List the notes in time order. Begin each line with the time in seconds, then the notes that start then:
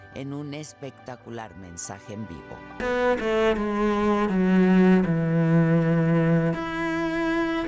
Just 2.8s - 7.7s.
2.80 B3
3.20 A3
3.56 G#3
4.29 F#3
5.05 E3
6.53 E4